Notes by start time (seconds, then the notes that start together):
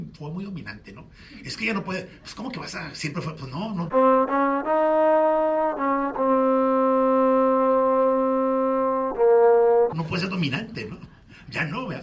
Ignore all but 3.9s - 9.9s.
3.91 C4
4.28 C#4
4.64 D#4
5.76 C#4
6.16 C4
9.15 A#3